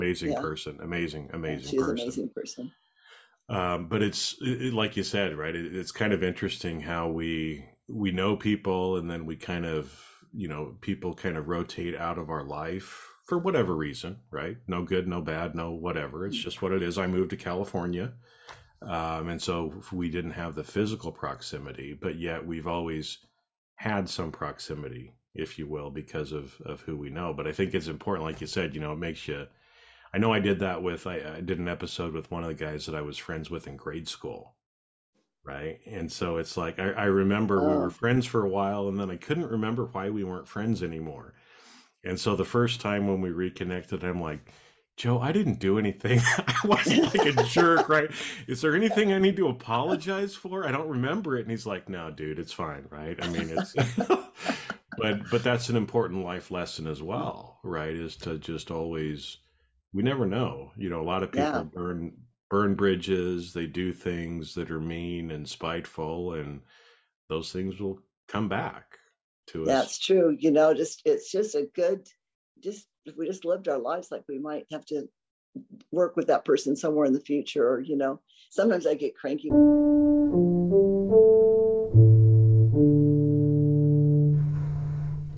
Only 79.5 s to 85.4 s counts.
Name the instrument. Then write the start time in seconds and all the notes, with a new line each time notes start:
tuba
79.50 D4
80.31 F3
80.70 G3
81.09 A3
81.93 A2
82.72 D3